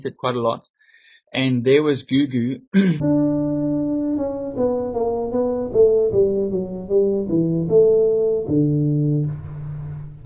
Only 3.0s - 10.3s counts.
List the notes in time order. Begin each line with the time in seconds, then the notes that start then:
3.00 D4
4.16 C#4
4.57 B3
4.93 A#3
5.31 B3
5.72 A3
6.11 G3
6.50 F#3
6.88 G3
7.28 E3
7.69 A3
8.47 D3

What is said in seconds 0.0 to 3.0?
it quite a lot. And there was Gugu.